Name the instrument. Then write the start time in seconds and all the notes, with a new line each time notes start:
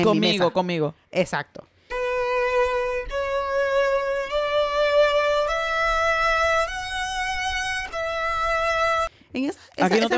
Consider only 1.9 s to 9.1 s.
violin
1.90 B4
3.10 C#5
4.29 D5
5.48 E5
6.67 F#5
7.92 E5